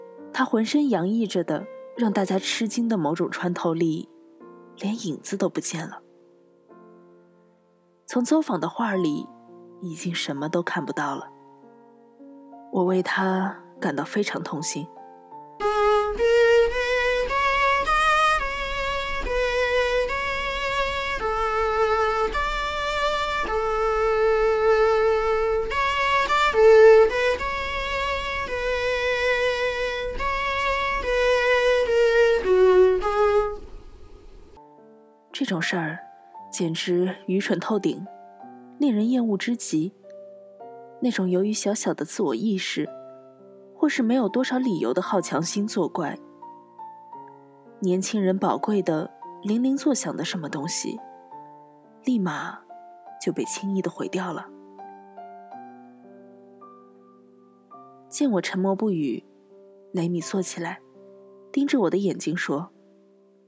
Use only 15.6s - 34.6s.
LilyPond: \new Staff \with { instrumentName = "viola" } { \time 4/4 \tempo 4 = 107 gis'4 ais'4 b'4 cis''4 | dis''4 cis''4. b'4. | cis''2 a'2 | d''2 a'2~ |
a'2 cis''4 d''8 a'8~ | a'8 b'8 cis''2 b'4~ | b'2 cis''4. b'8~ | b'4 ais'4 fis'4 gis'4 | }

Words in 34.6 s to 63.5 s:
这种事儿简直愚蠢透顶，令人厌恶之极。那种由于小小的自我意识，或是没有多少理由的好强心作怪，年轻人宝贵的铃铃作响的什么东西，立马就被轻易的毁掉了。见我沉默不语，雷米坐起来，盯着我的眼睛说